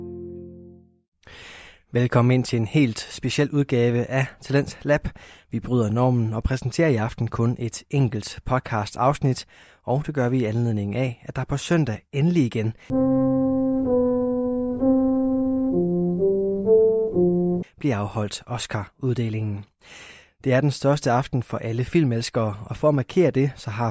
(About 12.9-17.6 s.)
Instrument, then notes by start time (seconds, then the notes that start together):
tuba
12.90 C4
13.85 B3
14.79 C4
15.72 F3
16.18 G3
16.65 A3
17.14 F3